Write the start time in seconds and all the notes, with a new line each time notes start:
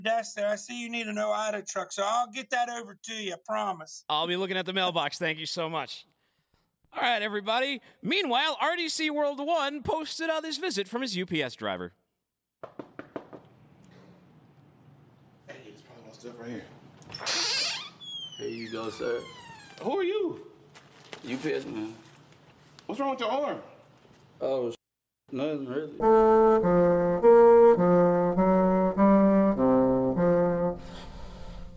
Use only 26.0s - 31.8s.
26.00 A3
26.62 F3
27.21 A#3
27.76 F3
28.35 F#3
28.96 G3
29.55 C3
30.15 F3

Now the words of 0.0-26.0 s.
desk there. I see you need an OOIDA truck, so I'll get that over to you. I promise. I'll be looking at the mailbox. Thank you so much. All right, everybody. Meanwhile, RDC World One posted on this visit from his UPS driver. Hey, there's probably my stuff right here. Here you go, sir. Who are you? UPS man. What's wrong with your arm? Oh, Nothing really.